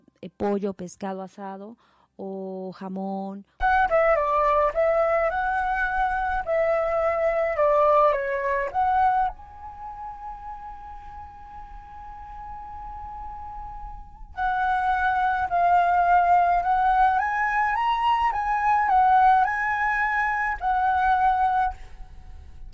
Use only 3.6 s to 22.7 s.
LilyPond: \new Staff \with { instrumentName = "flute" } { \time 4/4 \tempo 4 = 106 fis''8 e''8 d''4 e''4 fis''4~ | fis''4 e''2 d''4 | cis''4 fis''4 gis''2~ | gis''1~ |
gis''2. fis''4~ | fis''4 f''2 fis''4 | gis''4 ais''4 gis''4 fis''4 | gis''2 fis''2 | }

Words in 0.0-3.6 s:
pollo, pescado asado o jamón